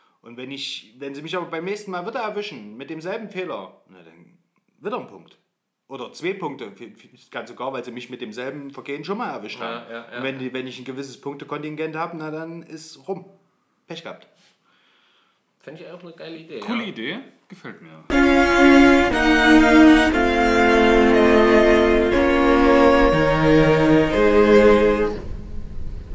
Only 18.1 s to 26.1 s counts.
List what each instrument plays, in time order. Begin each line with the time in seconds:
18.10 cello C#4, viola C#4, violin F4 F5
19.10 viola A#3, violin D#4 F#5, cello D#4
19.60 violin F5
19.86 violin F#5
20.11 cello A3, viola C4, violin F4 F5
21.13 violin D#5
22.10 cello A#3, viola C#4, violin C#5
23.11 cello D#3, viola D#4, violin A#4
24.10 cello G#3, violin G#4 C5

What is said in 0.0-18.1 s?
Und wenn ich, wenn sie mich aber beim nächsten Mal wieder erwischen mit demselben Fehler, na dann wieder ein Punkt. Oder zwei Punkte, ist ganz sogar, weil sie mich mit demselben Vergehen schon mal erwischt Ja, haben. ja, ja. Und wenn, die, wenn ich ein gewisses Punktekontingent habe, na dann ist rum. Pech gehabt. Fände ich auch eine geile Idee. Coole ja. Idee, gefällt mir.